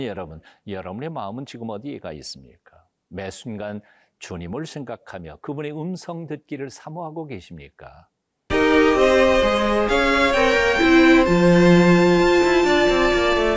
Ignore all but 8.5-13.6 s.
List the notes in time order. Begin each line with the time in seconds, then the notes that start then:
8.50 D#4 G4 A#4 D#5
8.94 C4 C5
9.42 G#3 G#4
9.88 C#4 C#5 F5
10.32 C4 A#4 G5
10.55 A#3
10.79 C4 E4 C5
11.25 F3 F4 A5
12.19 F4
12.43 E4
12.63 D4 D5
12.89 C4
13.13 A#3
13.35 A3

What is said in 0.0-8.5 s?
여러분, 여러분의 마음은 지금 어디가 있습니까? 매 순간 주님을 생각하며 그분의 음성 듣기를 사모하고 계십니까?